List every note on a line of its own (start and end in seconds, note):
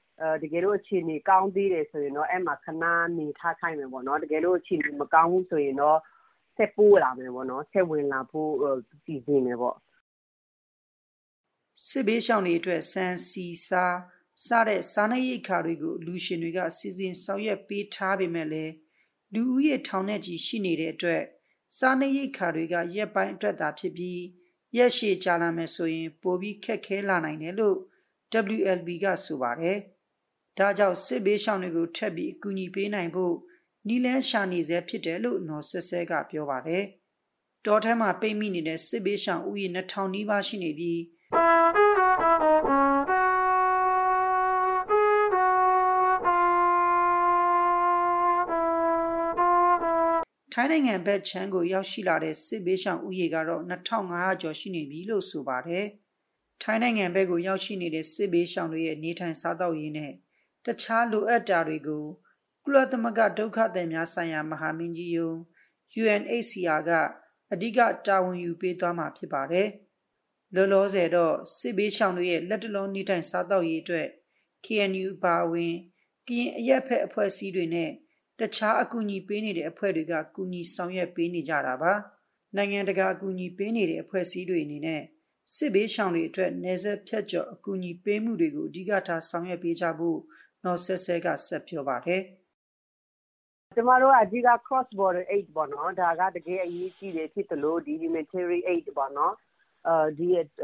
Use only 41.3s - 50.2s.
41.33 41.74 E4
41.74 41.96 G#4
41.96 42.18 F#4
42.20 42.40 E4
42.40 42.62 D#4
42.66 43.07 C#4
43.07 44.86 F#4
44.89 45.31 G#4
45.31 46.20 F#4
46.24 48.47 F4
48.47 49.36 E4
49.36 49.80 F4
49.80 50.23 E4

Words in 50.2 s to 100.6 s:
ထိုင်းနိုင်ငံဘက်ခြမ်းကိုရောက်ရှိလာတဲ့စစ်ဘေးရှောင်ဦးရေကတော့2500ကျော်ရှိနေပြီလို့ဆိုပါတယ်။ ထိုင်းနိုင်ငံဘက်ကိုရောက်ရှိနေတဲ့စစ်ဘေးရှောင်တွေရဲ့နေထိုင်စားသောက်ရေးနဲ့တခြားလိုအပ်တာတွေကိုကုလသမဂ္ဂဒုက္ခသည်များဆိုင်ရာမဟာမင်းကြီးယုံ UNHCR က အဓိကတာဝန်ယူပေးသွားမှာဖြစ်ပါတယ်။လောလောဆယ်တော့စစ်ဘေးရှောင်တွေရဲ့လက်တလုံးနေထိုင်စားသောက်ရေးအတွက် KNU ပါဝင် ကရင်အရက်ဖက်အဖွဲ့အစည်းတွေနဲ့တခြားအကူအညီပေးနေတဲ့အဖွဲ့တွေကကူညီဆောင်ရွက်ပေးနေကြတာပါနိုင်ငံတကာအကူအညီပေးနေတဲ့အဖွဲ့အစည်းတွေအနေနဲ့စစ်ဘေးရှောင်တွေအတွက်နေဆက်ဖြတ်ကျော်အကူအညီပေးမှုတွေကိုအဓိကထားဆောင်ရွက်ပေးကြဖို့နော်ဆက်ဆဲကဆက်ပြောပါတယ် ကျမတို့အဓိက cross border aid ပေါ့နော်ဒါကတကယ်အရေးကြီးတယ်ဖြစ်တယ်လို့ဒီ humanitarian aid ပေါ့နော် ဒီ